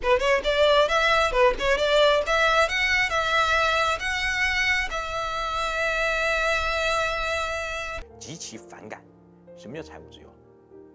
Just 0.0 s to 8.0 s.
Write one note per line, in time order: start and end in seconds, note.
0.02 0.19 B4
0.19 0.41 C#5
0.44 0.88 D5
0.88 1.32 E5
1.32 1.54 B4
1.59 1.77 C#5
1.77 2.22 D5
2.26 2.68 E5
2.68 3.09 F#5
3.09 3.98 E5
3.99 4.88 F#5
4.90 8.01 E5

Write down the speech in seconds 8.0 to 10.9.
极其反感。什么叫财务自由？